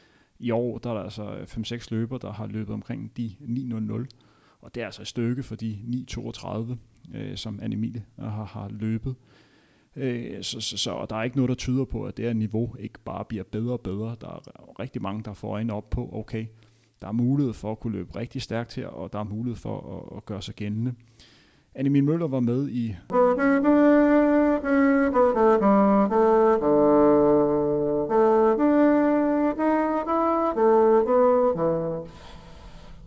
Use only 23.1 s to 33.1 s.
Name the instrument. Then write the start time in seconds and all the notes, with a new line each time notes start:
bassoon
23.10 B3
23.36 C#4
23.62 D4
24.62 C#4
25.12 B3
25.33 A3
25.60 G3
26.08 A3
26.59 D3
28.08 A3
28.56 D4
29.56 D#4
30.05 E4
30.55 A3
31.04 B3
31.54 E3